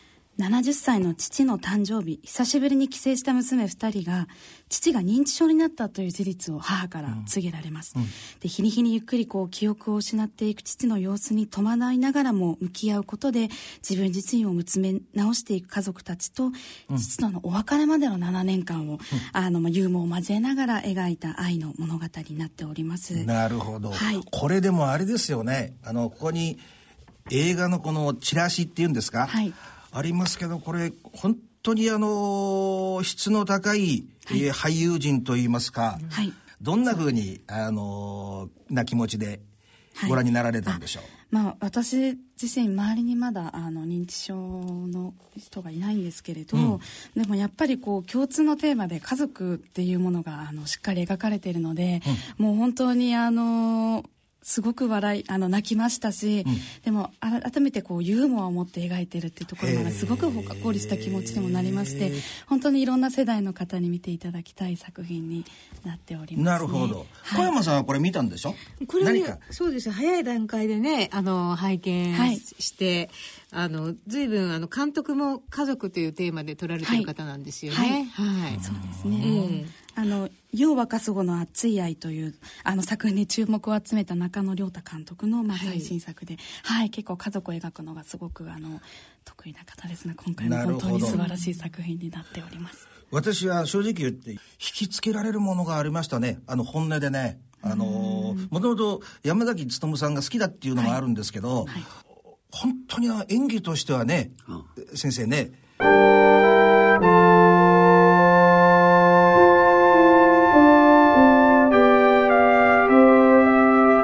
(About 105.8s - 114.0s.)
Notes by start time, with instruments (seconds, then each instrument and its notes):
105.80 tuba G3, trombone D4, horn A#4, trumpet G5
106.42 trombone E4
106.99 tuba F3, trombone F4, horn A4, trumpet A5
107.57 horn A#4
108.16 horn C5
109.35 tuba F4
109.91 tuba E4
110.51 tuba D4, horn D5
111.14 tuba C4
111.70 tuba B3, trombone G4, trumpet G5
112.29 trumpet F5
112.88 tuba C4, horn C5, trumpet E5
113.44 horn E5